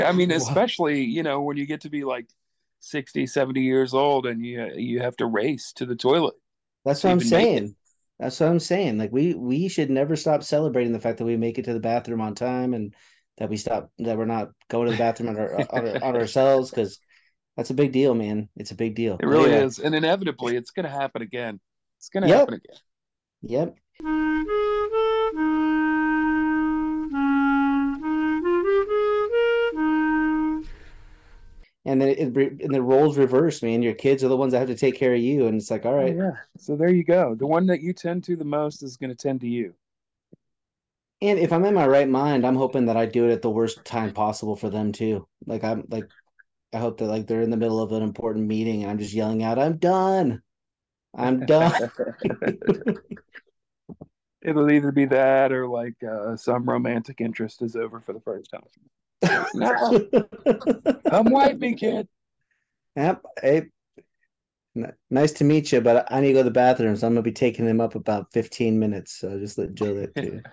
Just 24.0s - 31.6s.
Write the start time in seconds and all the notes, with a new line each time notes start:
24.00 D#4
24.45 G#4
24.89 A4
25.32 D#4
27.09 C#4
27.98 D#4
28.41 F4
28.63 G4
28.85 G#4
29.29 A#4
29.72 D#4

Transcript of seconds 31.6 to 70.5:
and then it, and the roles reverse, man. Your kids are the ones that have to take care of you, and it's like, all right, oh, yeah. So there you go. The one that you tend to the most is going to tend to you. And if I'm in my right mind, I'm hoping that I do it at the worst time possible for them too. Like I'm like, I hope that like they're in the middle of an important meeting and I'm just yelling out, "I'm done, I'm done." It'll either be that or like uh, some romantic interest is over for the first time no. Come wipe me, kid. Yep. Hey, nice to meet you, but I need to go to the bathroom, so I'm gonna be taking them up about 15 minutes. So just let Joe that too.